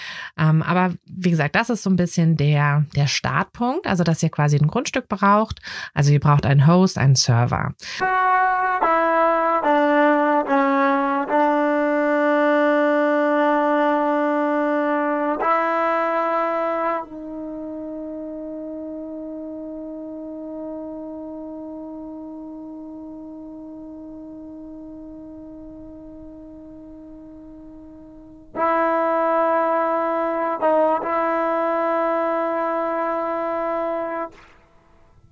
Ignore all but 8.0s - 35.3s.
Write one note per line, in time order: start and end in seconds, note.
8.00 8.82 F#4
8.82 9.63 E4
9.63 10.45 D4
10.45 11.28 C#4
11.28 15.39 D4
15.40 17.03 E4
17.03 28.54 D#4
28.55 30.60 E4
30.60 31.01 D#4
31.02 34.31 E4